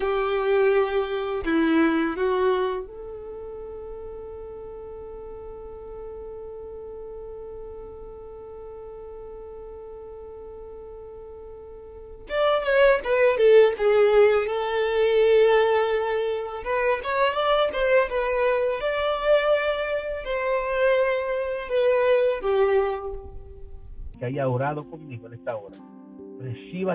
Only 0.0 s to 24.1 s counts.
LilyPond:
\new Staff \with { instrumentName = "violin" } { \time 4/4 \tempo 4 = 83 g'2 e'4 fis'4 | a'1~ | a'1~ | a'1~ |
a'4 d''8 cis''8 b'8 a'8 gis'4 | a'2. b'8 cis''8 | d''8 c''8 b'4 d''2 | c''2 b'4 g'4 | }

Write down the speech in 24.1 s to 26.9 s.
que haya orado conmigo en esta hora, reciba